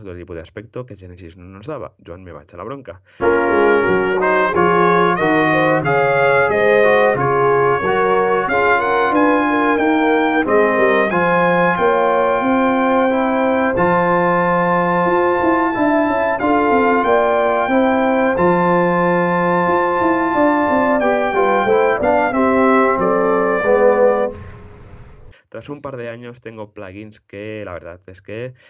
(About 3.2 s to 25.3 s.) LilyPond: <<
  \new Staff \with { instrumentName = "trumpet" } { \time 4/4 \tempo 4 = 91 ais'4. c''8 cis''4 dis''4 | f''4 dis''4 cis''2 | f''8 fis''8 gis''4 g''4 dis''4 | gis''4 g''2. |
a''1 | f''4 g''2 a''4~ | a''2. g''4~ | g''8 f''8 e''4 d''2 | }
  \new Staff \with { instrumentName = "horn" } { \time 4/4 f'4 fis'4 gis'4 ais'8 c''8 | cis''4 c''4 gis'4 ais'4 | gis'8 ais'8 b'8 ais'4. gis'8 ais'8 | c''4 cis''4 c''2~ |
c''2. e''4 | a'4 d''4 c''2~ | c''2 d''4. b'8 | c''8 d''8 g'4 a'4 b'4 | }
  \new Staff \with { instrumentName = "trombone" } { \time 4/4 cis'4. dis'8 f'4 fis'4 | gis'4. fis'8 f'4 fis'4 | f'2 ais4 c'4 | f'2. e'4 |
f'2. e'4 | f'2 e'4 f'4~ | f'2. g'8 f'8 | e'8 d'8 c'2 b4 | }
  \new Staff \with { instrumentName = "tuba" } { \time 4/4 ais8 gis8 fis4 f4 dis4 | cis4 gis4 cis4 fis4 | cis'4 d'4 dis'4 gis8 g8 | f4 ais4 c'2 |
f2 f'8 e'8 d'8 cis'8 | d'8 c'8 ais4 c'4 f4~ | f4 f'8 e'8 d'8 c'8 b8 g8 | a8 b8 c'4 fis4 gis4 | }
>>